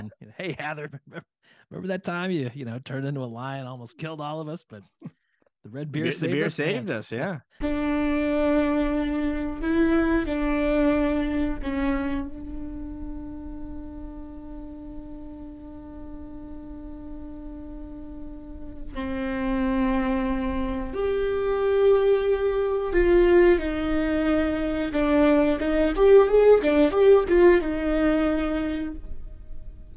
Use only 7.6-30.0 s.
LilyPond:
\new Staff \with { instrumentName = "viola" } { \time 4/4 \tempo 4 = 90 d'2. e'4 | d'2 cis'4 d'4~ | d'1~ | d'1~ |
d'4 c'2. | g'2. f'4 | dis'2 d'4 dis'8 g'8 | gis'8 d'8 g'8 f'8 dis'2 | }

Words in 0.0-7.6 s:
And you know, hey, Heather, remember, remember that time you you know turned into a lion, almost killed all of us, but the red beer the saved beer us. man. saved us. Yeah,